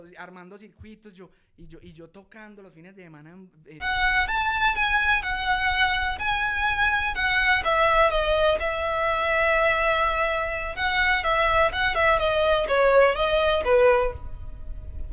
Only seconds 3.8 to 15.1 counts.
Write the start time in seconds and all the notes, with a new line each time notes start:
3.80 F#5
4.28 A5
4.75 G#5
5.22 F#5
6.18 G#5
7.14 F#5
7.64 E5
8.10 D#5
8.59 E5
10.75 F#5
11.23 E5
11.72 F#5
11.95 E5
12.18 D#5
12.68 C#5
13.15 D#5
13.64 B4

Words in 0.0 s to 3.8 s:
armando circuitos, yo y yo y yo tocando los fines de semana en,